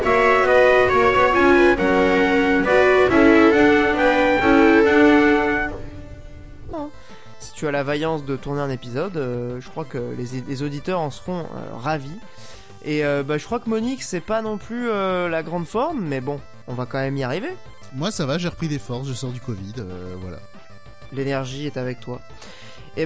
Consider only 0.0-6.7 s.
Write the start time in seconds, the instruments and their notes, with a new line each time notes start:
0.00 double bass A#3, viola F#4 C#5, trumpet E5
0.41 double bass B3, viola B4, trumpet D#5
0.88 double bass A#3, viola C#5, trumpet C#5
1.14 double bass B3
1.32 double bass C#4, viola F4, trumpet G#5
1.54 viola B4
1.76 double bass F#3, viola C#4 A#4, trumpet F#5
2.62 double bass B3, viola F#4 B4, trumpet D5
3.09 double bass C#4, viola E4 A4, trumpet E5
3.51 double bass D4, viola D4, trumpet F#5
3.94 double bass B3, viola B4, trumpet G5
4.40 double bass C#4, viola E4 A4
4.84 double bass D4, viola D4, trumpet F#5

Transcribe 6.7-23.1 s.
hein. Si tu as la vaillance de tourner un épisode, je crois que les, les auditeurs en seront ravis. Et euh, bah, je crois que Monique, c'est pas non plus euh, la grande forme, mais bon, on va quand même y arriver. Moi ça va, j'ai repris des forces, je sors du Covid, euh, voilà. L'énergie est avec toi. Eh